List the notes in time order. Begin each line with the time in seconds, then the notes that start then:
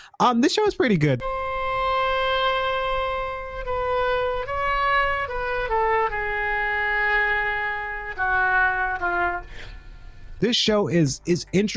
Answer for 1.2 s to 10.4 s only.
1.20 C5
3.65 B4
4.46 C#5
5.28 B4
5.69 A4
6.10 G#4
8.16 F#4
9.00 F4